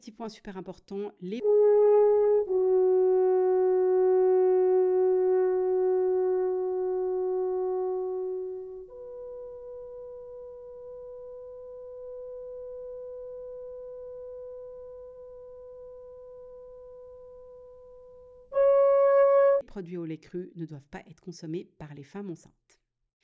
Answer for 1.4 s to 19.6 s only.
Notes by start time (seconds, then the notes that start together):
1.40 G#4
2.46 F#4
8.88 B4
18.52 C#5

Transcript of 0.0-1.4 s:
petit point super important, les